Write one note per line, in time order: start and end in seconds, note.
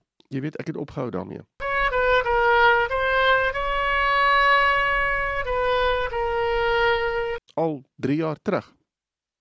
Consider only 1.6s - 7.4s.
1.60 1.91 C#5
1.91 2.23 B4
2.24 2.88 A#4
2.89 3.53 C5
3.53 5.45 C#5
5.45 6.09 B4
6.11 7.38 A#4